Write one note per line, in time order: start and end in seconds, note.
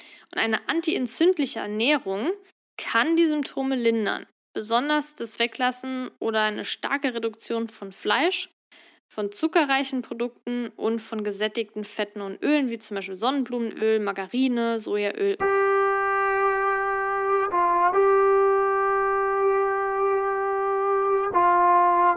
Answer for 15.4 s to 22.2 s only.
15.40 17.50 G4
17.51 17.93 F4
17.93 21.31 G4
21.33 22.16 F4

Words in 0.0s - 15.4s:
Und eine antientzündliche Ernährung kann die Symptome lindern. Besonders das Weglassen oder eine starke Reduktion von Fleisch von zuckerreichen Produkten und von gesättigten Fetten und Ölen, wie zum Beispiel Sonnenblumenöl, Margarine, Sojaöl